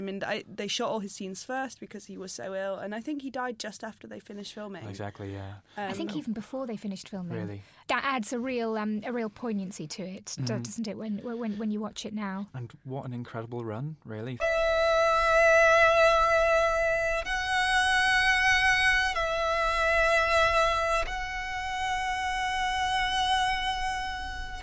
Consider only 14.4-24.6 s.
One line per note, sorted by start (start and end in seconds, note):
14.40 17.24 E5
17.24 19.14 F#5
19.14 21.05 E5
21.07 24.63 F#5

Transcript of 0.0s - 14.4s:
I mean, I, they shot all his scenes first because he was so ill, and I think he died just after they finished filming. Exactly, yeah. I think Um, even before they finished filming. Really? That adds a real um, a real poignancy to it, do- Mhm. doesn't it? When when when you watch it now. And what an incredible run, really.